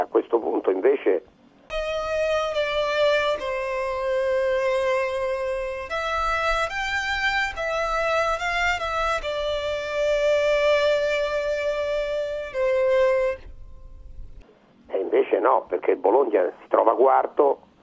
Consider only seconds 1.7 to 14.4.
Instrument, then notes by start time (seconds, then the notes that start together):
violin
1.70 D#5
2.53 D5
3.39 C5
5.89 E5
6.69 G5
7.56 E5
8.39 F5
8.79 E5
9.22 D5
12.53 C5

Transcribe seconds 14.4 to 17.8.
e invece no, perché il Bologna si trova quarto